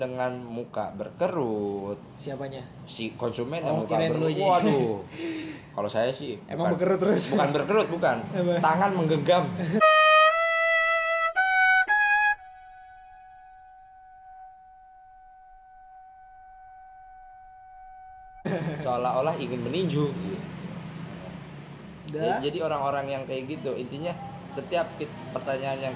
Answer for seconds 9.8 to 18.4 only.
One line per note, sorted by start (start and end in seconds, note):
9.80 10.31 D#5
10.31 11.32 E5
11.35 11.86 F#5
11.87 12.36 G#5
12.36 18.45 F#5